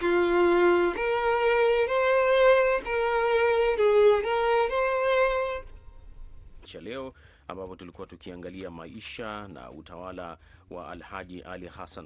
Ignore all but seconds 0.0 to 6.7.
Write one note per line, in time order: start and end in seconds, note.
0.00 0.94 F4
0.95 1.87 A#4
1.87 2.81 C5
2.85 3.77 A#4
3.77 4.24 G#4
4.24 4.69 A#4
4.69 5.62 C5